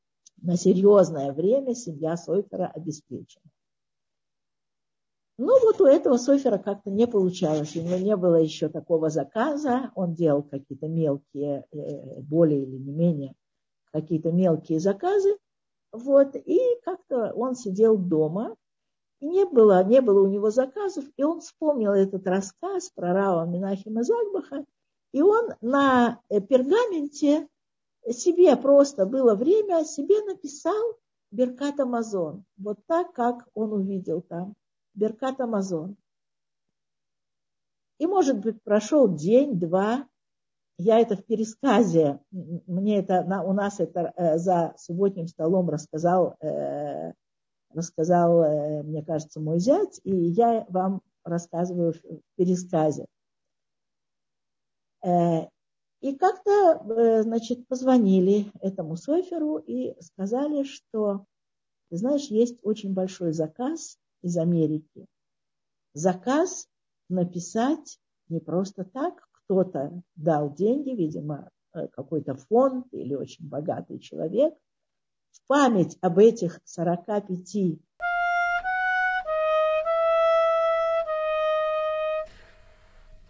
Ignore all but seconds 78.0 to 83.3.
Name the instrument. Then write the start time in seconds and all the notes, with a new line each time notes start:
clarinet
78.00 F5
78.62 F#5
79.24 D#5
79.83 E5
81.04 D#5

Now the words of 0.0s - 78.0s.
на серьезное время семья Сойфера обеспечена. Ну вот у этого Софера как-то не получалось, у него не было еще такого заказа, он делал какие-то мелкие, э, более или не менее, какие-то мелкие заказы, вот, и как-то он сидел дома, и не было, не было у него заказов, и он вспомнил этот рассказ про Рава Минахима Загбаха, и он на э, пергаменте себе просто было время, себе написал Беркат Амазон, вот так, как он увидел там. Беркат Амазон. И, может быть, прошел день, два, я это в пересказе, мне это, на, у нас это э, за субботним столом рассказал, э, рассказал, э, мне кажется, мой зять, и я вам рассказываю в пересказе. Э, и как-то, э, значит, позвонили этому Соферу и сказали, что, ты знаешь, есть очень большой заказ из Америки. Заказ написать не просто так, кто-то дал деньги, видимо, э, какой-то фонд или очень богатый человек, в память об этих 45